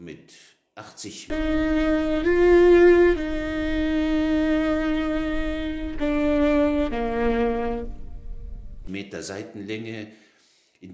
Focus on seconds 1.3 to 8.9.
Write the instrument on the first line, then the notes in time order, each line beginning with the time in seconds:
viola
1.30 D#4
2.24 F4
3.15 D#4
5.99 D4
6.91 A#3